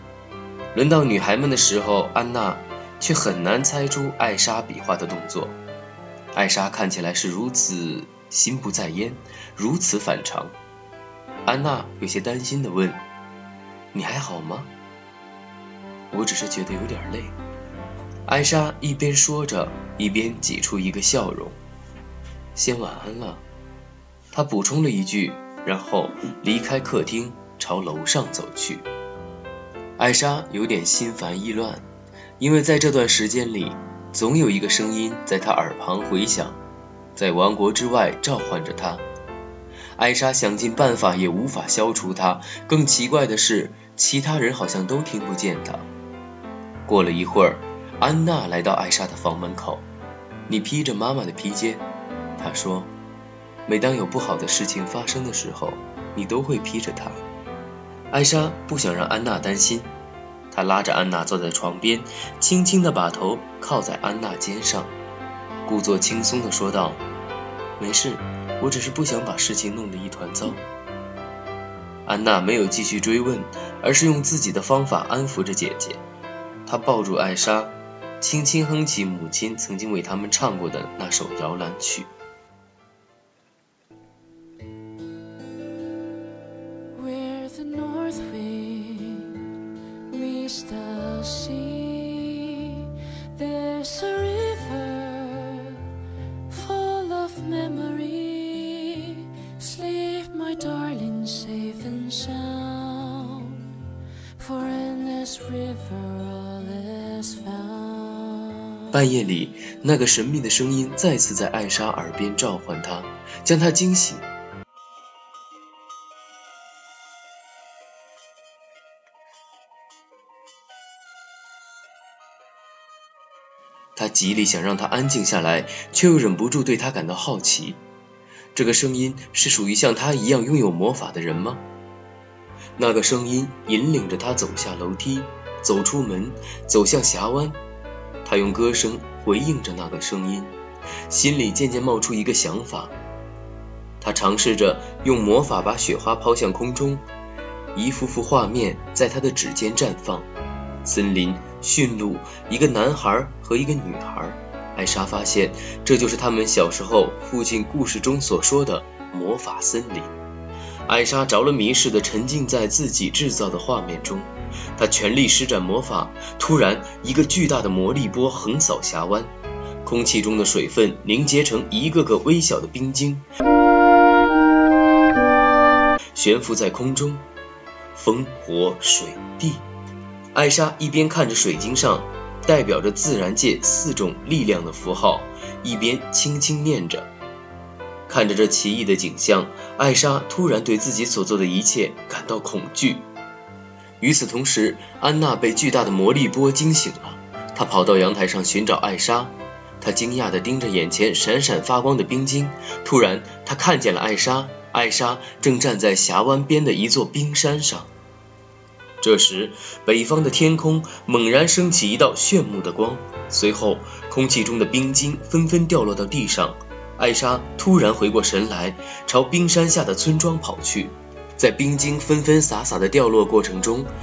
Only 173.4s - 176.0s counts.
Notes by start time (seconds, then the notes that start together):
173.40 D4 F4 A#4 F5
174.26 D#4 G5
174.33 D#4
174.70 C5
175.14 B3 D4 D5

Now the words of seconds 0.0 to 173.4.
轮到女孩们的时候，安娜却很难猜出艾莎比划的动作。艾莎看起来是如此心不在焉，如此反常。安娜有些担心地问：“你还好吗？”“我只是觉得有点累。”艾莎一边说着，一边挤出一个笑容。“先晚安了。”她补充了一句。然后离开客厅，朝楼上走去。艾莎有点心烦意乱，因为在这段时间里，总有一个声音在她耳旁回响，在王国之外召唤着她。艾莎想尽办法也无法消除它。更奇怪的是，其他人好像都听不见她。过了一会儿，安娜来到艾莎的房门口。“你披着妈妈的披肩。”她说。每当有不好的事情发生的时候，你都会披着它。艾莎不想让安娜担心，她拉着安娜坐在床边，轻轻地把头靠在安娜肩上，故作轻松地说道：“没事，我只是不想把事情弄得一团糟。”安娜没有继续追问，而是用自己的方法安抚着姐姐。她抱住艾莎，轻轻哼起母亲曾经为他们唱过的那首摇篮曲。半夜里，那个神秘的声音再次在艾莎耳边召唤她，将她惊醒。他极力想让她安静下来，却又忍不住对她感到好奇。这个声音是属于像他一样拥有魔法的人吗？那个声音引领着他走下楼梯，走出门，走向峡湾。他用歌声回应着那个声音，心里渐渐冒出一个想法。他尝试着用魔法把雪花抛向空中，一幅幅画面在他的指尖绽放：森林、驯鹿、一个男孩和一个女孩。艾莎发现，这就是他们小时候父亲故事中所说的魔法森林。艾莎着了迷似的沉浸在自己制造的画面中。她全力施展魔法，突然，一个巨大的魔力波横扫峡湾，空气中的水分凝结成一个个微小的冰晶，